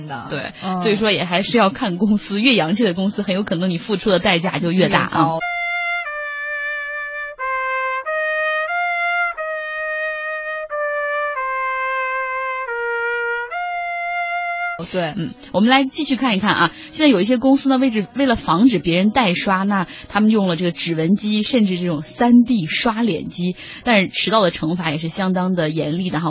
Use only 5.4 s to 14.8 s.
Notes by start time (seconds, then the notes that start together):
5.40 F5
6.04 D5
7.38 C5
8.05 D#5
8.67 F5
9.37 D#5
10.70 D5
11.35 C5
12.66 A#4
13.50 F5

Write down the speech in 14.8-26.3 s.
对，嗯，我们来继续看一看啊，现在有一些公司呢，为止为了防止别人代刷，那他们用了这个指纹机，甚至这种三 D 刷脸机，但是迟到的惩罚也是相当的严厉的哈。